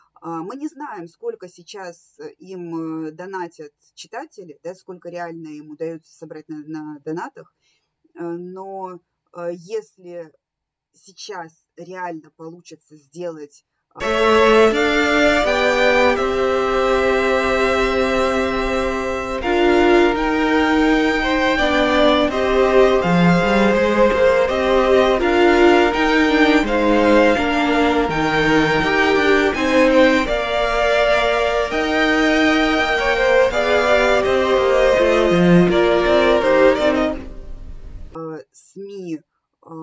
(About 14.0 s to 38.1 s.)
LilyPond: <<
  \new Staff \with { instrumentName = "violin" } { \time 4/4 \tempo 4 = 83 e''4 f''4 g''4 e''4~ | e''2.~ e''8 f''8~ | f''8 g''2. dis''8~ | dis''8 f''4 c''4 dis''4 f''8~ |
f''8 g''4 f''2 g''8~ | g''4. gis''8 g''8 f''4.~ | f''8 g''2~ g''8 f''4 | dis''2 d''4 c''8 d''16 dis''16 | }
  \new Staff \with { instrumentName = "violin" } { \time 4/4 cis''4 d''2 c''4~ | c''2.~ c''8 ais'8~ | ais'2 c''8 d''4 c''8~ | c''2.~ c''8 ais'8~ |
ais'4. c''4 ais'4.~ | ais'4. c''4 d''4.~ | d''8 dis''4.~ dis''16 cis''16 c''8 d''4 | c''2 ais'2 | }
  \new Staff \with { instrumentName = "viola" } { \time 4/4 a'2 g'2~ | g'2.~ g'8 f'8~ | f'8 dis'2 d'4 g'8~ | g'8 gis'2 g'4 f'8~ |
f'8 dis'8 d'8 dis'4 d'4 dis'8~ | dis'8 g'4 dis'4 ais'4.~ | ais'2. gis'8 g'8~ | g'4 f'2 g'8 dis'8 | }
  \new Staff \with { instrumentName = "cello" } { \time 4/4 a4 d'4 b4 c'4~ | c'2.~ c'8 d'8~ | d'8 dis'2 b4 c'8~ | c'8 f8 g8 gis8 ais8 c'4 d'8~ |
d'8 dis'4 gis4 ais4 dis8~ | dis8 dis'8 d'8 c'4 ais4.~ | ais8 dis'4. ais4 b4 | c'8 ais8 a8 f8 ais8 c'8 dis'8 c'8 | }
>>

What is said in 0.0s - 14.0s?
А, мы не знаем, сколько сейчас э, им э, донатят читатели, да, сколько реально им удается собрать на, на донатах, э, но если сейчас реально получится сделать